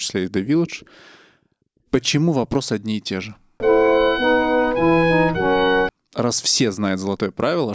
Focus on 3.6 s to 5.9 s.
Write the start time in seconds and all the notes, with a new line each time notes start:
3.60 A3 E4 C5 F#5
4.18 B3 D#4 B4
4.75 E3 E4 G#5
5.07 D#4
5.33 F#3 C#4 A#4 F#5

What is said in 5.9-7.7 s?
Раз все знают золотое правило,